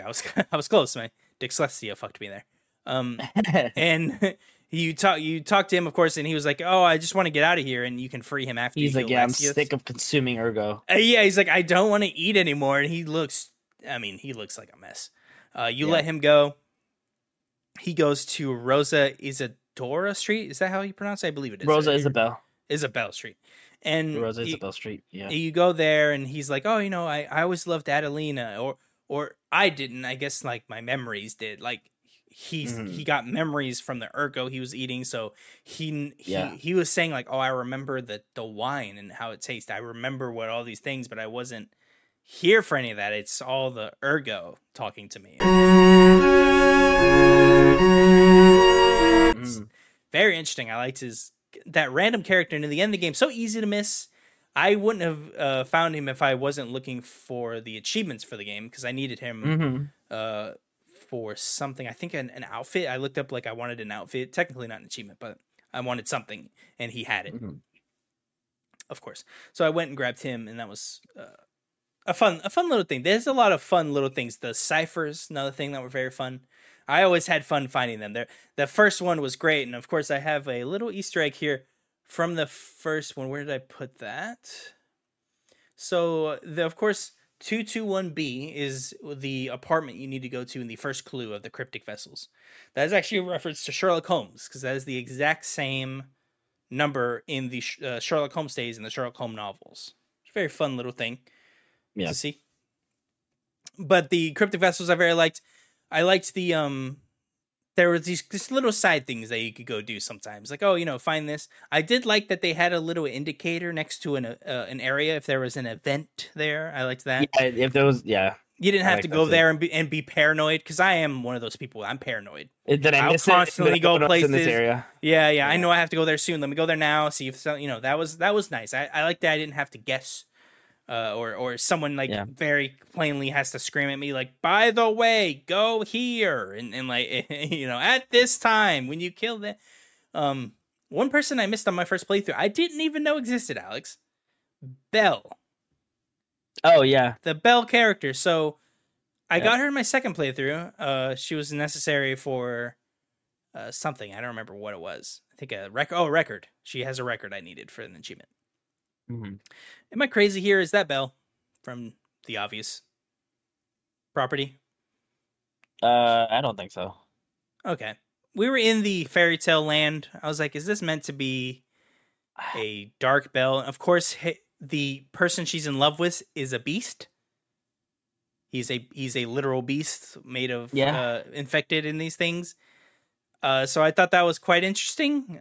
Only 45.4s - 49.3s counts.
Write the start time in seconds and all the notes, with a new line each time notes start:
45.40 F#3 F#4 C#5 A#5
46.18 C#4 G#5
46.99 C#3 F4
47.77 F#3 F#4 A#5
48.55 A#3
48.99 E4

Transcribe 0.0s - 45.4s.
I was I was close. My dyslexia fucked me there. Um, and you talk you talk to him, of course, and he was like, "Oh, I just want to get out of here, and you can free him after." He's like, yeah, I'm sick of consuming ergo. Uh, yeah, he's like, I don't want to eat anymore, and he looks. I mean, he looks like a mess. Uh, you Yeah. let him go. He goes to Rosa Isadora Street. Is that how you pronounce it? I believe it is. Rosa Or- Isabelle. Isabelle Street. And Rosa you- Isabelle Street. Yeah. you go there, and he's like, "Oh, you know, I, I always loved Adelina, or or I didn't. I guess like my memories did. Like he's Mhm. he got memories from the ergo he was eating, so he he Yeah. he was saying like, oh, I remember the the wine and how it tastes. I remember what all these things, but I wasn't here for any of that. It's all the ergo talking to me.